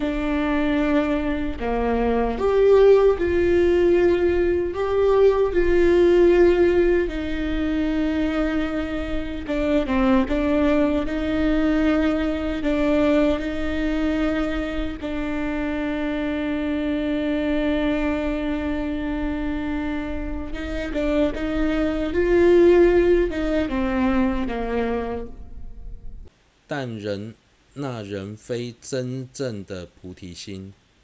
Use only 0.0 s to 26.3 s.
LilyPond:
\new Staff \with { instrumentName = "viola" } { \time 4/4 \tempo 4 = 76 d'2 ais4 g'4 | f'2 g'4 f'4~ | f'4 dis'2. | d'8 c'8 d'4 dis'2 |
d'4 dis'2 d'4~ | d'1~ | d'2 dis'8 d'8 dis'4 | f'4. dis'8 c'4 ais4 | }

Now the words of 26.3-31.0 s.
但仍那人非真正的菩提心。